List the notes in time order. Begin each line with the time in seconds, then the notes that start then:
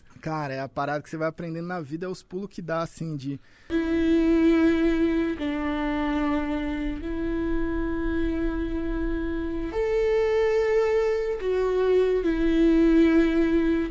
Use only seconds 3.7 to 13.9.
3.70 E4
5.38 D4
7.01 E4
9.72 A4
11.40 F#4
12.23 E4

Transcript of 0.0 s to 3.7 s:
Cara, é a parada que você vai aprendendo na vida, é os pulos que dá, assim, de...